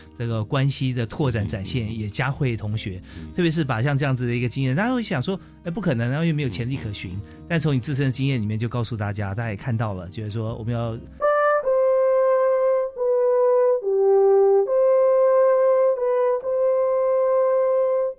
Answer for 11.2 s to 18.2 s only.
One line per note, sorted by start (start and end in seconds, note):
11.20 11.63 D5
11.63 12.94 C5
12.96 13.81 B4
13.81 14.66 G4
14.66 15.96 C5
15.96 16.40 B4
16.43 18.16 C5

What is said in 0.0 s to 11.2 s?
这个关系的拓展展现，也嘉惠同学，特别是把像这样子的一个经验，大家会想说，哎，不可能，然后又没有前例可循。但从你自身的经验里面，就告诉大家，大家也看到了，就是说我们要